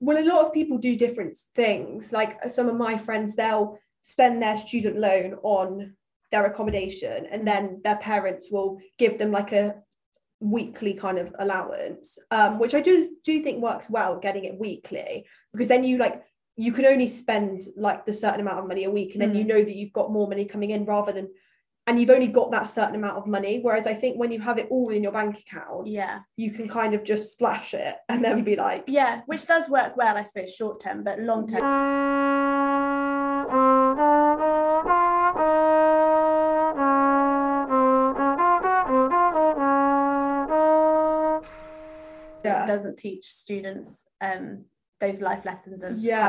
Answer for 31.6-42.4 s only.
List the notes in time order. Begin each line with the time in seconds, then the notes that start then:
31.60 C#4
33.50 C4
33.96 D4
34.37 D#4
34.87 F4
35.37 D#4
36.75 C#4
37.67 C4
38.17 C#4
38.38 F4
38.62 F#4
38.87 C4
39.10 F4
39.33 D#4
39.55 C#4
40.48 D#4